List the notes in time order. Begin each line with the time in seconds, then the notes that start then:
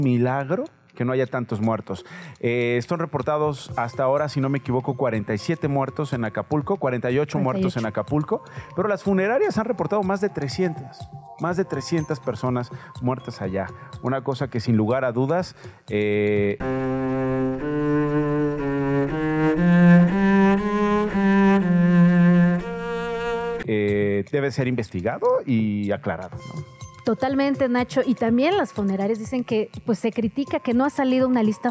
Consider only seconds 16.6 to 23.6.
16.60 C3
17.60 D3
18.58 C#3
19.10 D#3
19.57 F3
20.10 G3
20.58 G#3
21.13 G3
21.60 F3
22.60 A#3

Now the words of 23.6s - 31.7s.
eh, debe ser investigado y aclarado. Totalmente, Nacho. Y también las funerarias dicen que pues, se critica que no ha salido una lista